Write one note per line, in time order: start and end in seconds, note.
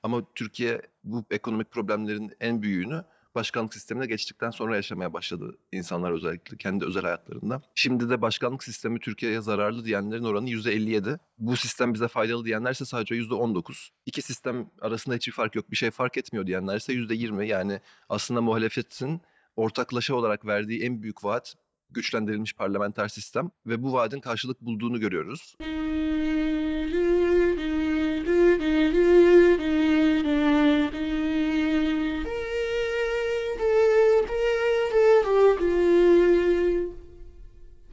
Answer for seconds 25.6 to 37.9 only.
25.60 26.92 D#4
26.92 27.57 F4
27.57 28.24 D#4
28.26 28.59 F4
28.59 28.92 D#4
28.92 29.58 F4
29.58 30.24 D#4
30.24 30.90 D4
30.93 32.25 D#4
32.25 33.58 A#4
33.58 34.25 A4
34.28 34.91 A#4
34.91 35.24 A4
35.24 35.57 G4
35.58 36.91 F4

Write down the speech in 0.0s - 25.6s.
Ama Türkiye bu ekonomik problemlerin en büyüğünü başkanlık sistemine geçtikten sonra yaşamaya başladı insanlar özellikle kendi özel hayatlarında. Şimdi de başkanlık sistemi Türkiye'ye zararlı diyenlerin oranı %57. Bu sistem bize faydalı diyenler ise sadece %19. İki sistem arasında hiçbir fark yok, bir şey fark etmiyor diyenler ise %20. Yani aslında muhalefetin ortaklaşa olarak verdiği en büyük vaat güçlendirilmiş parlamenter sistem ve bu vaadin karşılık bulduğunu görüyoruz.